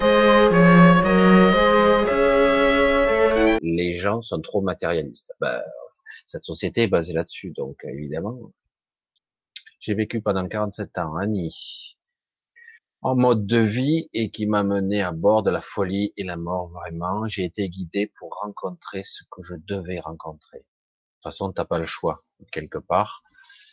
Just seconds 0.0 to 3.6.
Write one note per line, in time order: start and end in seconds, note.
0.00 0.50 G#3
0.00 1.02 G#4
0.00 0.51 C5
0.00 0.50 D#5
0.50 1.01 F3
0.50 1.52 C#5
0.50 1.03 C#5
1.03 1.52 F#3
1.03 1.55 A#4
1.03 2.06 D#5
1.52 2.04 G#3
1.52 3.07 G#4
1.52 2.03 C5
2.04 3.08 C#4
2.04 3.58 C#5
2.04 3.34 E5
3.07 3.59 A3
3.07 3.32 A4
3.35 3.59 E4
3.35 3.46 F#5
3.46 3.59 G5